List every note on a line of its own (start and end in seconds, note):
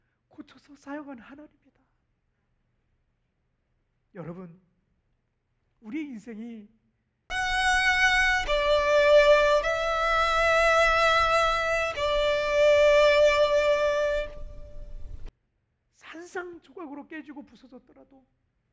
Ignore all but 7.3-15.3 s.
7.30 8.45 F#5
8.47 9.62 D5
9.62 11.93 E5
11.96 14.27 D5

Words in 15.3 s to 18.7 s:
산상조각으로 깨지고 부서졌더라도